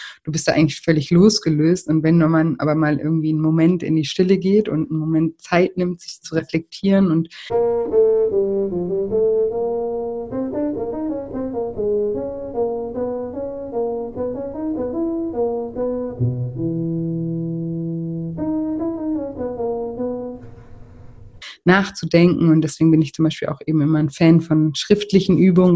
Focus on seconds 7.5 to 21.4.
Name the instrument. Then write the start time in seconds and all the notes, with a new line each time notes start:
tuba
7.50 A#3
7.90 A3
8.30 G3
8.70 F3
8.88 G3
9.10 A3
9.50 A#3
10.31 C4
10.53 D4
10.76 A#3
10.92 D#4
11.09 C#4
11.33 C4
11.53 A#3
11.76 G#3
12.14 C#4
12.53 A#3
12.94 B3
13.33 C#4
13.72 A#3
14.16 B3
14.34 C#4
14.54 D#4
14.76 B3
14.92 E4
15.33 A#3
15.75 B3
16.19 B2
16.55 E3
18.37 D#4
18.78 E4
18.97 D#4
19.15 C#4
19.38 B3
19.56 A#3
19.97 B3